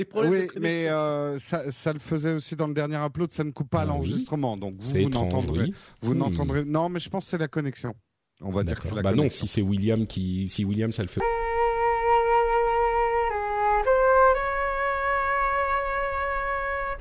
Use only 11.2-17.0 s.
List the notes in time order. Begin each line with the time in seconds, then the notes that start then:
11.20 A#4
13.29 G#4
13.85 C5
14.34 C#5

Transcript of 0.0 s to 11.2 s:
problèmes. Oui, mais euh, ça, ça le faisait aussi dans le dernier upload, ça ne coupe pas ah l'enregistrement, donc vous, vous n'entendrez, vous hmm. n'entendrez. Non, mais je pense que c'est la connexion. On va dire que c'est la bah non, si c'est William qui, si William ça le fait